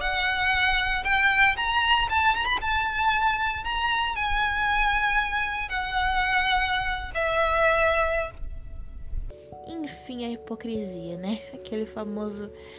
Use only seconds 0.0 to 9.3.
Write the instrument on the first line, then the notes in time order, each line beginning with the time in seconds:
violin
0.00 F#5
1.04 G5
1.56 A#5
2.09 A5
2.35 A#5
2.45 B5
2.61 A5
3.64 A#5
4.15 G#5
5.69 F#5
7.14 E5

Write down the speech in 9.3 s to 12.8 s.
enfim, a hipocrisia, né? Aquele famoso